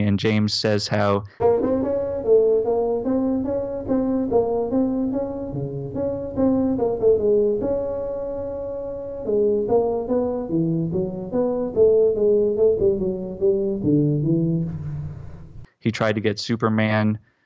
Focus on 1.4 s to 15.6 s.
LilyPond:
\new Staff \with { instrumentName = "tuba" } { \time 4/4 \tempo 4 = 145 ais8 c'8 cis'4 a4 ais4 | c'4 cis'4 c'4 ais4 | c'4 cis'4 cis4 cis'4 | c'4 ais8 a8 gis4 cis'4~ |
cis'2. gis4 | ais4 b4 e4 fis4 | b4 a4 gis4 a8 g8 | fis4 g4 d4 e4 | }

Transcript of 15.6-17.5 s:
he tried to get Superman